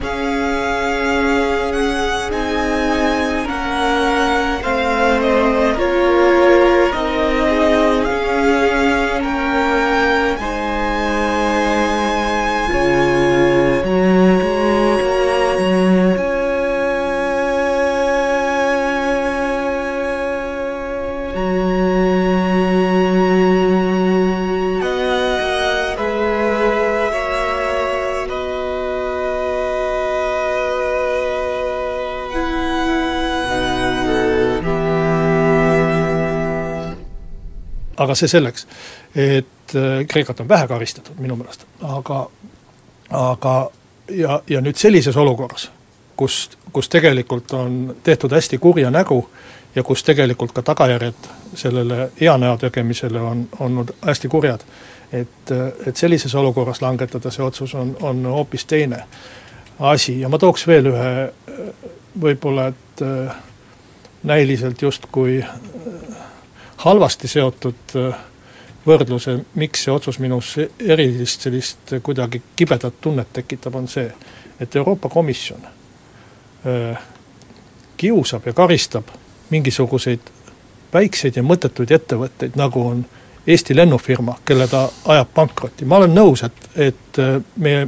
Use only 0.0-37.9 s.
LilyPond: <<
  \new Staff \with { instrumentName = "violin" } { \time 4/4 \tempo 4 = 52 f''4. fis''8 gis''4 fis''4 | f''8 dis''8 cis''4 dis''4 f''4 | g''4 gis''2. | ais''2 gis''2~ |
gis''2~ gis''8 ais''4.~ | ais''4. fis''4 e''4.~ | e''8 dis''2.~ dis''8 | fis''2 e''2 | }
  \new Staff \with { instrumentName = "violin" } { \time 4/4 gis'2. ais'4 | c''4 ais'4. gis'4. | ais'4 c''2 cis''4~ | cis''1~ |
cis''1~ | cis''4. dis''4 b'4 cis''8~ | cis''8 b'2.~ b'8~ | b'4. a'8 g'2 | }
  \new Staff \with { instrumentName = "viola" } { \time 4/4 cis'2 dis'4 cis'4 | c'4 f'4 dis'4 cis'4~ | cis'4 dis'2 f'4 | fis'2 f'2~ |
f'2~ f'8 fis'4.~ | fis'2~ fis'8 gis'4 fis'8~ | fis'1 | e'4 dis'4 b2 | }
  \new Staff \with { instrumentName = "cello" } { \time 4/4 cis'2 c'4 ais4 | a4 ais4 c'4 cis'4 | ais4 gis2 cis4 | fis8 gis8 ais8 fis8 cis'2~ |
cis'2~ cis'8 fis4.~ | fis4. b8 ais8 gis4 ais8~ | ais8 b2.~ b8~ | b4 b,4 e2 | }
>>